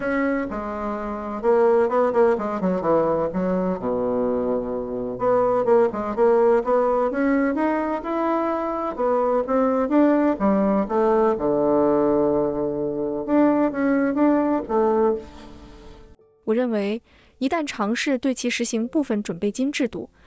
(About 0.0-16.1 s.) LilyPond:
\new Staff \with { instrumentName = "bassoon" } { \time 4/4 \tempo 4 = 127 cis'4 gis2 ais4 | b8 ais8 gis8 fis8 e4 fis4 | b,2. b4 | ais8 gis8 ais4 b4 cis'4 |
dis'4 e'2 b4 | c'4 d'4 g4 a4 | d1 | d'4 cis'4 d'4 a4 | }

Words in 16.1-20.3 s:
我认为，一旦尝试对其实行部分准备金制度，